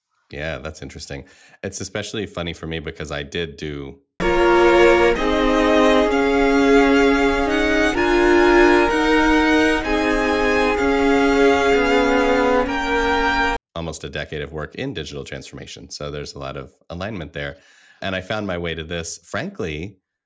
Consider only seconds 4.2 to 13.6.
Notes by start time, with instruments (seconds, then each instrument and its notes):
4.20 cello A#3, viola F4, violin A#4 C#5
5.15 cello C4, viola D#4, violin G#4 D#5
6.04 cello C#4, viola C#4
6.11 violin F5
7.46 viola D#4, violin F#5
7.94 cello D4, viola F4, violin A#4 G#5
8.89 viola D#4, cello D#4, violin F#5
9.83 cello C4, violin G#4 G#5
10.77 viola C#4, cello C#4, violin F5
11.74 cello B3
12.66 cello A#3, violin A#4 G5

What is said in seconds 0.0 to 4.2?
Yeah, that's interesting. It's especially funny for me because I did do